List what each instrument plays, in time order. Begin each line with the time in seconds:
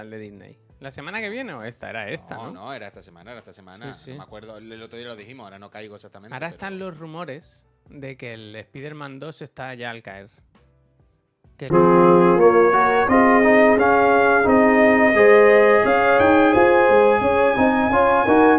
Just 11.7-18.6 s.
11.70 tuba F3, trombone C4, horn F4, trumpet G#4
12.36 tuba A#3, trombone A#3, trumpet C#5
12.72 trombone F#4, horn A#4
13.08 tuba C4, trombone F4, horn G#4, trumpet D#5
13.43 trombone D#4
13.76 tuba C#4, trombone C#4, trumpet F5
14.43 tuba C4, trombone D#4, trumpet D#5
15.13 tuba G#3, trombone G#4, horn C5
15.82 tuba C#4, horn C#5, trumpet F5
16.19 tuba D#4, trumpet G5
16.51 tuba F4, horn C5, trumpet G#5
16.89 tuba G#3
17.21 tuba C#4, horn C#5
17.56 tuba C4, trombone D#4, horn D#5
17.89 tuba C#4, trombone F4, horn C#5
18.24 tuba D#4, trombone F#4, horn A#4